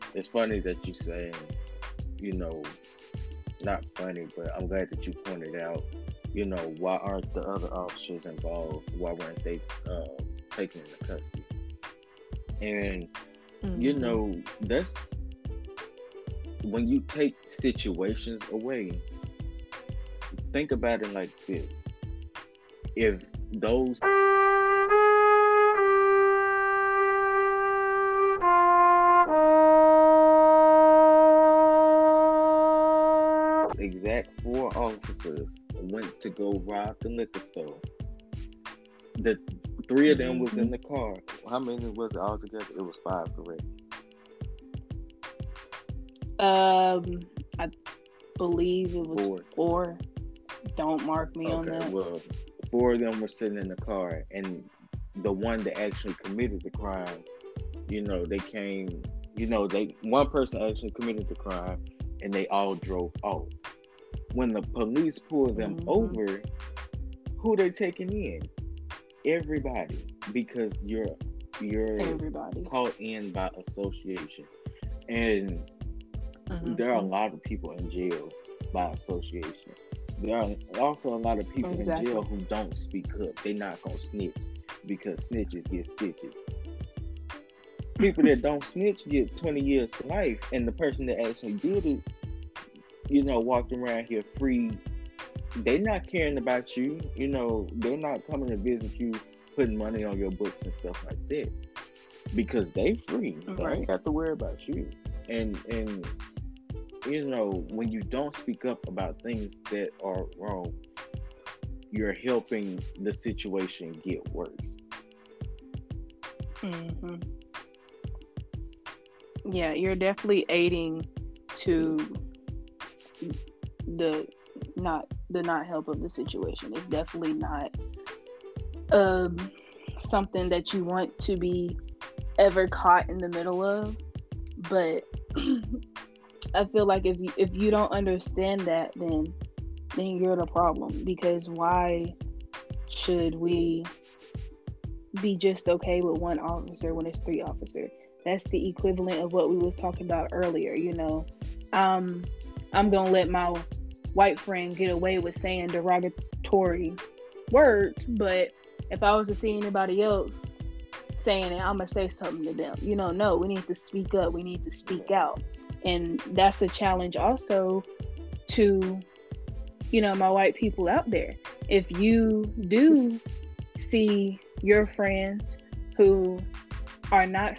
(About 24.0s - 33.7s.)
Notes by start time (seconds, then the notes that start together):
24.02 G4
24.89 G#4
25.75 G4
28.40 F4
29.27 D#4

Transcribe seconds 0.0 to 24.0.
it's funny that you say you know not funny but i'm glad that you pointed out you know, why aren't the other officers involved? Why weren't they uh, taken into custody? And mm-hmm. you know, that's when you take situations away. Think about it like this: if those